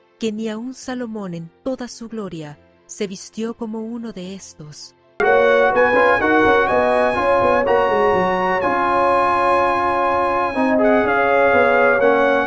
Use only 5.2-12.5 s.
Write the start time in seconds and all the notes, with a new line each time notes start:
5.20 A#3 F#4 C#5 F#5
5.70 B3 B4 G#5
5.93 C#4 F4
6.20 D#4 F#4 A#4 F#5
6.44 C#4
6.67 B3 D#5 G#5
7.14 C#4 F4 C#5
7.41 B3
7.65 A#3 F#4 A#5
7.88 G#3
8.13 F#3
8.60 C#4 F4 G#5
10.54 C4 D#4 D#5
10.78 G#4 F#5
11.04 C#4 C#5 F5
11.53 B3
11.99 A#3 C#4 F#5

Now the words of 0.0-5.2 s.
que ni aun Salomón en toda su gloria se vistió como uno de estos.